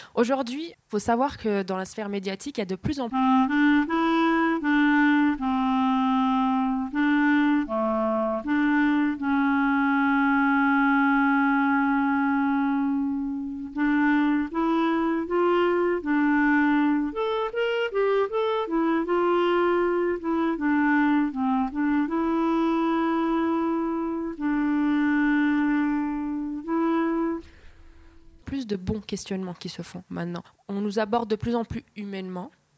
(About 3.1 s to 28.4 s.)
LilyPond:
\new Staff \with { instrumentName = "clarinet" } { \time 4/4 \tempo 4 = 79 c'8 d'8 e'4 d'4 c'4~ | c'4 d'4 a4 d'4 | cis'1~ | cis'2 d'4 e'4 |
f'4 d'4. a'8 ais'8 g'8 | a'8 e'8 f'4. e'8 d'4 | c'8 d'8 e'2. | d'2. e'4 | }